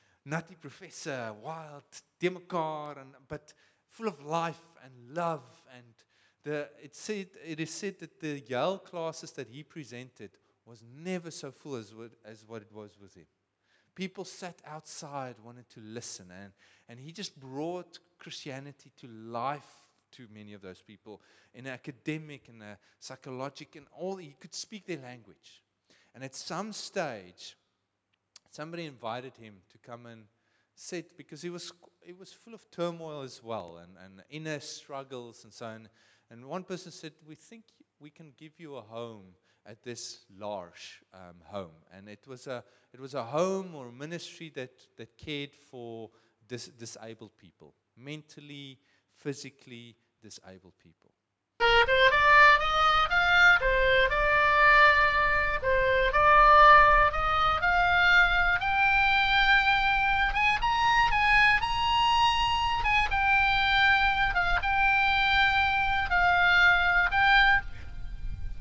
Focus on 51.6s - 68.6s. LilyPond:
\new Staff \with { instrumentName = "oboe" } { \time 4/4 \tempo 4 = 120 ais'8 c''8 d''4 dis''4 f''4 | c''4 d''2. | c''4 d''2 dis''4 | f''2 g''2~ |
g''4. gis''8 ais''4 gis''4 | ais''2~ ais''8 gis''8 g''4~ | g''4. f''8 g''2~ | g''4 f''2 g''4 | }